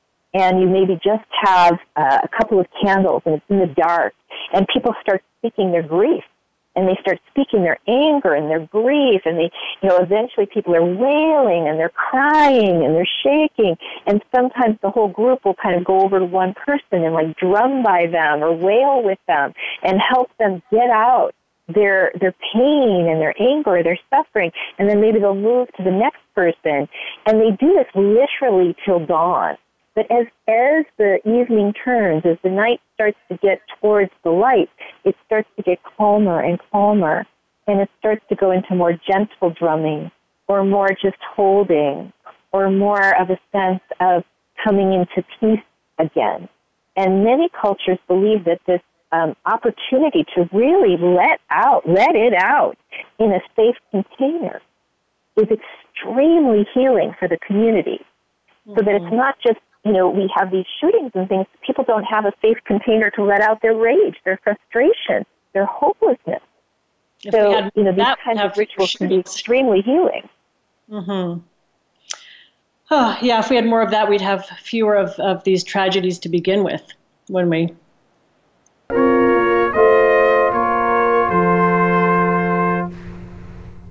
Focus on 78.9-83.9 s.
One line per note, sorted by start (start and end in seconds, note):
78.90 79.33 C4
78.90 79.71 F4
78.90 79.69 A#4
78.90 79.72 C#5
79.33 79.73 A#3
79.72 80.51 A3
79.72 82.91 F4
79.72 80.53 C5
79.72 80.51 D#5
80.51 81.30 A#3
80.51 81.28 A#4
80.51 81.29 C#5
81.28 82.88 F3
81.28 82.86 A4
81.28 82.87 C5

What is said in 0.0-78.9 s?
and you maybe just have uh, a couple of candles, and it's in the dark, and people start speaking their grief and they start speaking their anger and their grief and they you know eventually people are wailing and they're crying and they're shaking and sometimes the whole group will kind of go over to one person and like drum by them or wail with them and help them get out their their pain and their anger, their suffering, and then maybe they'll move to the next person. And they do this literally till dawn. But as, as the evening turns, as the night starts to get towards the light, it starts to get calmer and calmer. And it starts to go into more gentle drumming or more just holding or more of a sense of coming into peace again. And many cultures believe that this um, opportunity to really let out, let it out in a safe container is extremely healing for the community. So that it's mm-hmm. not just you know, we have these shootings and things, people don't have a safe container to let out their rage, their frustration, their hopelessness. If so, you know, these kinds of rituals can be extremely healing. Mm-hmm. Oh, yeah, if we had more of that, we'd have fewer of, of these tragedies to begin with, wouldn't we?